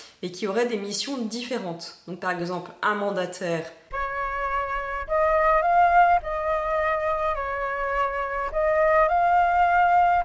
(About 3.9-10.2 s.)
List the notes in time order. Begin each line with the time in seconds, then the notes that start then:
3.92 C#5
5.07 D#5
5.62 F5
6.22 D#5
7.35 C#5
8.52 D#5
9.08 F5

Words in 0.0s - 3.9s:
mais qui auraient des missions différentes. Donc par exemple, un mandataire